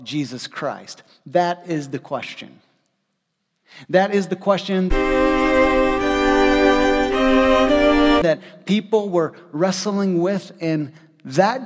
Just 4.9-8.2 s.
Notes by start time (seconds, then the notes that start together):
4.90 C4 D#4 G4 C5
6.00 B3 D4 G5
7.10 C4 D#5
7.67 A#3 D4 D5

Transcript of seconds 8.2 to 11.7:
that people were wrestling with in that